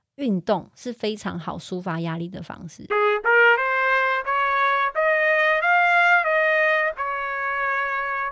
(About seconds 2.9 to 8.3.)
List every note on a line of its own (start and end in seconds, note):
2.90 3.22 G#4
3.24 3.57 A#4
3.57 4.24 C5
4.25 4.92 C#5
4.95 5.61 D#5
5.61 6.24 F5
6.24 6.91 D#5
6.97 8.31 C#5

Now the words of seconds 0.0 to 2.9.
运动是非常好抒发压力的方式。